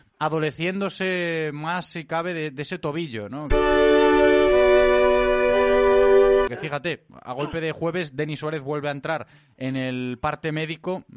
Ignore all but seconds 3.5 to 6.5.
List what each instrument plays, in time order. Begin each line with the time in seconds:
3.50 cello D4, viola F#4, violin A4 D5
4.51 cello B3, violin B4
5.51 viola G4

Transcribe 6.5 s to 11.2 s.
Que fíjate, a golpe de jueves Denis Suárez vuelve a entrar en el parte médico,